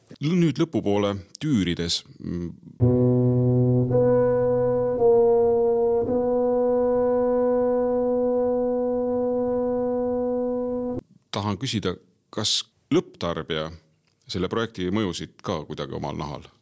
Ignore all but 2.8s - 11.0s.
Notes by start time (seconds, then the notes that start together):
2.80 B2
3.90 B3
4.97 A#3
6.06 B3